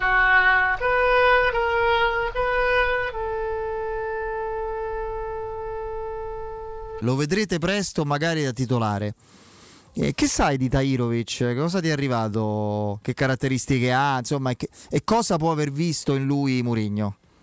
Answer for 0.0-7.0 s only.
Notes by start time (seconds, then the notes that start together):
0.00 F#4
0.80 B4
1.52 A#4
2.34 B4
3.12 A4